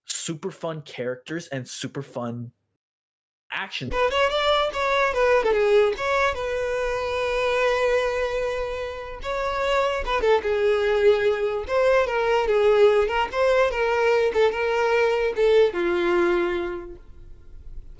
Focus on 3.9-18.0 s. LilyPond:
\new Staff \with { instrumentName = "violin" } { \time 4/4 \tempo 4 = 147 b'8 cis''8 d''4 cis''4 b'8. a'16 | gis'4 cis''4 b'2~ | b'1~ | b'4 cis''2 b'8 a'8 |
gis'2. c''4 | ais'4 gis'4. ais'8 c''4 | ais'4. a'8 ais'2 | a'4 f'2. | }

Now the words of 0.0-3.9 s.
super fun characters and super fun action